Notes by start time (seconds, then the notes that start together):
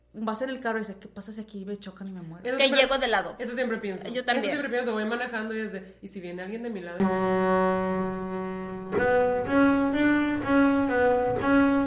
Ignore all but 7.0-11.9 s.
7.00 F#3
8.98 B3
9.47 C#4
9.93 D4
10.43 C#4
10.88 B3
11.41 C#4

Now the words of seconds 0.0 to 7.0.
vas en el carro y dices, ¿qué pasa si aquí me chocan y me muero? Eso Que siempre- llego de lado. Eso siempre pienso. Yo también. Eso siempre pienso, voy manejando y es de, y si viene alguien de mi lado